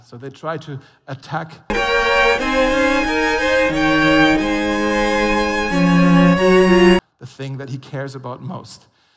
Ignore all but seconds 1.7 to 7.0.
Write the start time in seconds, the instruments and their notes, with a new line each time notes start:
1.70 viola A#4, violin C#5 G5
1.76 cello A#3
2.39 cello C4, viola D#4, violin C5 G#5
2.71 cello C#4
3.04 cello D#4, violin A#4
3.39 violin C5
3.69 cello D#3, violin C#5
3.75 violin G5
4.37 cello G#3, violin C5 G#5
5.70 cello F3, viola C#4, violin C#5
6.36 cello F#3, viola F#4, violin A#5
6.67 viola F4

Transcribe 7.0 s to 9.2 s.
the thing that he cares about most.